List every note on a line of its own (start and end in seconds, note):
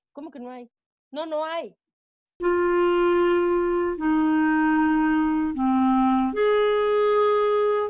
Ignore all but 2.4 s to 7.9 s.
2.40 3.96 F4
3.96 5.54 D#4
5.54 6.33 C4
6.33 7.90 G#4